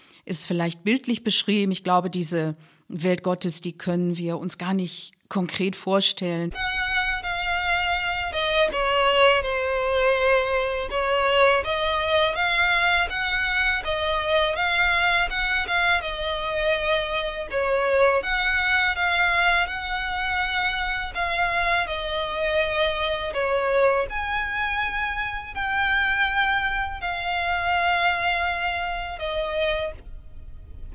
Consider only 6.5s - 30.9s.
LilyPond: \new Staff \with { instrumentName = "violin" } { \time 4/4 \tempo 4 = 82 fis''4 f''4. dis''8 cis''4 | c''2 cis''4 dis''4 | f''4 fis''4 dis''4 f''4 | fis''8 f''8 dis''2 cis''4 |
fis''4 f''4 fis''2 | f''4 dis''2 cis''4 | gis''2 g''2 | f''2. dis''4 | }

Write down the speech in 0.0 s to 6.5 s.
ist vielleicht bildlich beschrieben. Ich glaube, diese Welt Gottes, die können wir uns gar nicht konkret vorstellen.